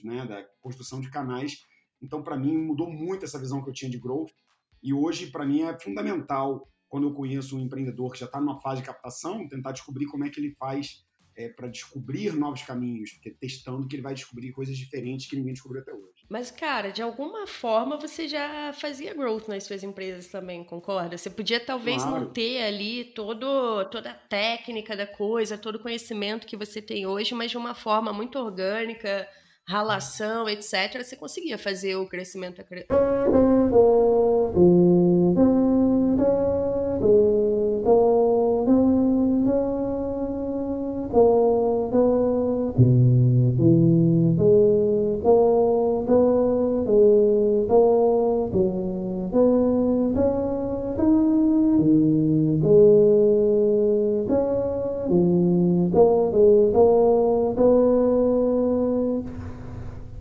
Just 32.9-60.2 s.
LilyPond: \new Staff \with { instrumentName = "tuba" } { \time 4/4 \tempo 4 = 73 cis'8 c'8 ais4 f4 c'4 | cis'4 gis4 ais4 c'4 | cis'2 ais4 b4 | b,4 e4 gis4 ais4 |
b4 gis4 ais4 fis4 | b4 cis'4 dis'4 dis4 | gis2 cis'4 f4 | ais8 gis8 ais4 b2 | }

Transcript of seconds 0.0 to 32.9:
né, da construção de canais então, para mim, mudou muito essa visão que eu tinha de growth. E hoje, para mim, é fundamental, quando eu conheço um empreendedor que já está numa fase de captação, tentar descobrir como é que ele faz é, para descobrir novos caminhos, porque testando que ele vai descobrir coisas diferentes que ninguém descobriu até hoje. Mas, cara, de alguma forma você já fazia growth nas suas empresas também, concorda? Você podia talvez claro. não ter ali todo, toda a técnica da coisa, todo o conhecimento que você tem hoje, mas de uma forma muito orgânica, ralação, etc., você conseguia fazer o crescimento